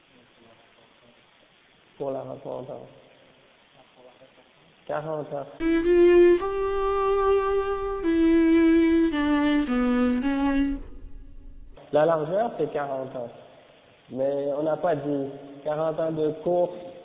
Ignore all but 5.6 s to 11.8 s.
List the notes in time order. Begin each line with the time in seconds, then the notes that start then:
5.60 E4
5.84 F4
6.39 G4
8.03 E4
9.11 D4
9.67 B3
10.21 C#4